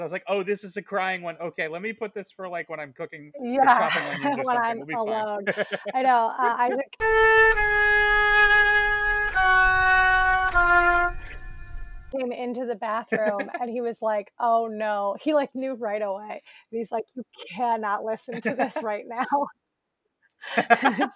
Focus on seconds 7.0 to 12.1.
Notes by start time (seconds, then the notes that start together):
7.00 A4
7.55 G#4
9.34 F#4
10.52 F4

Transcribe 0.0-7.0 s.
I was like, oh, this is a crying one. Okay, let me put this for like when I'm cooking yeah, when. I'm We'll alone. I know. Uh, Isaac